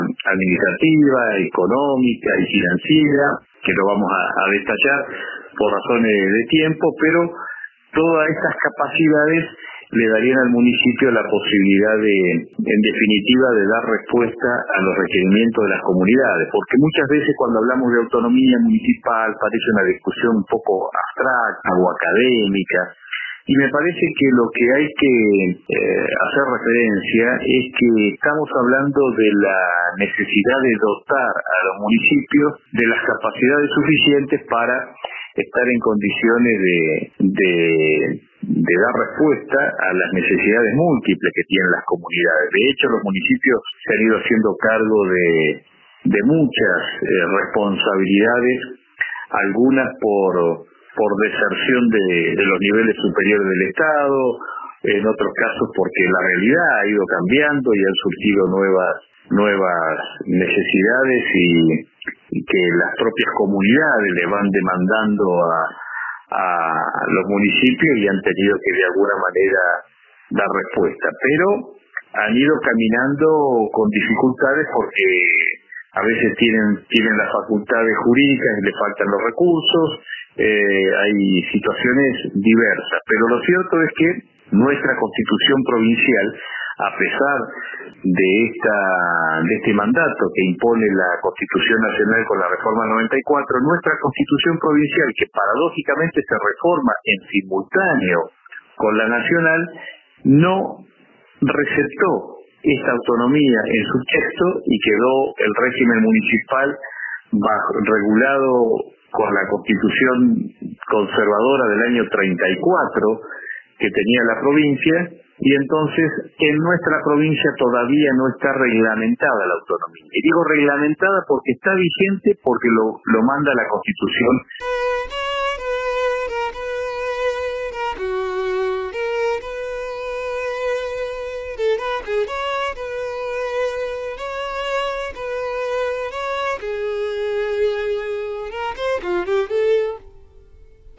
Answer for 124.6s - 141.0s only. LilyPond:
\new Staff \with { instrumentName = "violin" } { \time 4/4 \tempo 4 = 125 b'4 cis''4 b'4. ais'8 | b'2~ b'8 ais'8 fis'4~ | fis'4 ais'4 b'2~ | b'2~ b'8 a'8 b'8 gis'8 |
cis''4 b'2. | cis''2 b'2 | cis''4 gis'2.~ | gis'4 ais'8 c''8 f'8 g'8 a'4 | }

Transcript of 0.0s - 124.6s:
administrativa, económica y financiera, que lo vamos a, a detallar, por razones de tiempo, pero todas estas capacidades le darían al municipio la posibilidad de, en definitiva, de dar respuesta a los requerimientos de las comunidades, porque muchas veces cuando hablamos de autonomía municipal parece una discusión un poco abstracta o académica, y me parece que lo que hay que eh, hacer referencia es que estamos hablando de la necesidad de dotar a los municipios de las capacidades suficientes para estar en condiciones de, de, dar respuesta a las necesidades múltiples que tienen las comunidades. De hecho, los municipios se han ido haciendo cargo de, de muchas eh, responsabilidades, algunas por, por deserción de, de los niveles superiores del Estado, en otros casos porque la realidad ha ido cambiando y han surgido nuevas nuevas necesidades y, que las propias comunidades le van demandando a, a los municipios y han tenido que de alguna manera dar respuesta. Pero han ido caminando con dificultades porque a veces tienen, tienen las facultades jurídicas y le faltan los recursos, eh, hay situaciones diversas. Pero lo cierto es que nuestra constitución provincial a pesar de esta de este mandato que impone la Constitución Nacional con la reforma 94, nuestra Constitución provincial que paradójicamente se reforma en simultáneo con la nacional no receptó esta autonomía en su texto y quedó el régimen municipal regulado con la constitución conservadora del año 34 que tenía la provincia y entonces en nuestra provincia todavía no está reglamentada la autonomía. Y digo reglamentada porque está vigente porque lo, lo manda la Constitución